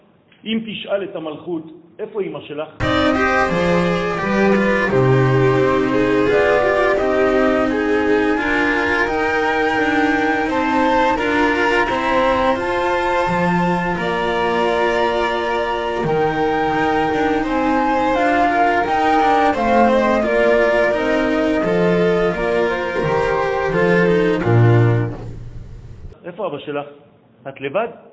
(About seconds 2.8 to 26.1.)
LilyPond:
<<
  \new Staff \with { instrumentName = "flute" } { \time 4/4 \tempo 4 = 86 dis''4 d''2 c''4~ | c''4 d''4 dis''4 gis''4~ | gis''4 g''2 a''4 | ais''2 a''2 |
ais''2. g''4~ | g''4 gis''4 f''4 g''4 | f''8 dis''8 d''4 dis''2 | d''8 c''2~ c''8 ais'4 | }
  \new Staff \with { instrumentName = "violin" } { \time 4/4 d''8 c''4. b'4 g'4~ | g'8 gis'4 g'4. gis'4 | ais'2. c''4 | ais'4 c''2. |
d''2. ais'4~ | ais'4 c''4. ais'4. | c''4 ais'2 a'4 | ais'2 a'4 f'4 | }
  \new Staff \with { instrumentName = "cello" } { \time 4/4 dis'8 g'8 gis'4 g'8 f'8 dis'4~ | dis'4 f'4 dis'2 | f'4 dis'2. | f'4 c'4 f'2~ |
f'2. dis'4~ | dis'2 f'4 dis'8 d'8 | c'4 f'4 dis'4 f'4~ | f'4 g'4 f'8 dis'8 d'4 | }
  \new Staff \with { instrumentName = "double bass" } { \time 4/4 c'4 f4 g4 c4 | c'4 b4 c'2 | d'4 dis'4 d'4 c'4 | d'4 e'4 f'4 f4 |
ais2. dis4 | dis'8 d'8 c'4 d'4 dis'4 | a4 ais4 c'4 f4 | ais4 dis4 f4 ais,4 | }
>>